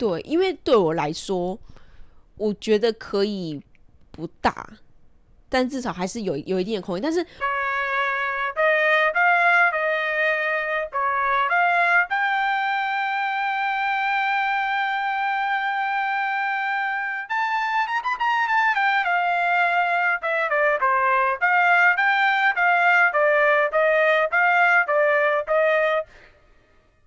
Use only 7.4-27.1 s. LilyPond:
\new Staff \with { instrumentName = "trumpet" } { \time 4/4 \tempo 4 = 103 cis''2 dis''4 f''4 | dis''2 cis''4 f''4 | g''1~ | g''1~ |
g''4 a''4 ais''16 b''16 ais''8 a''8 g''8 | f''2 e''8 d''8 c''4 | f''4 g''4 f''4 d''4 | dis''4 f''4 d''4 dis''4 | }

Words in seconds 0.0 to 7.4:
对，因为对我来说，我觉得可以不大，但至少还是有有一定的空间。但是